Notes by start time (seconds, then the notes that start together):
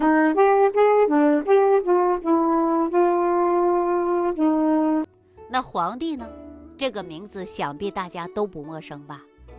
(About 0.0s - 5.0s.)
0.00 D#4
0.34 G4
0.73 G#4
1.06 D4
1.45 G4
1.82 F4
2.21 E4
2.89 F4
4.34 D#4